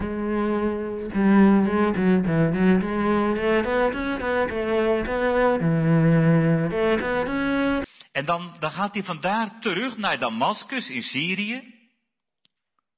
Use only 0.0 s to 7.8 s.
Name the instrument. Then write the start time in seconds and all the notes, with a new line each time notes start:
cello
0.00 G#3
1.14 G3
1.65 G#3
1.96 F#3
2.26 E3
2.52 F#3
2.81 G#3
3.36 A3
3.64 B3
3.93 C#4
4.20 B3
4.49 A3
5.06 B3
5.60 E3
6.71 A3
7.00 B3
7.26 C#4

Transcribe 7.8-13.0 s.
En dan, dan gaat hij vandaar terug naar Damascus in Syrië.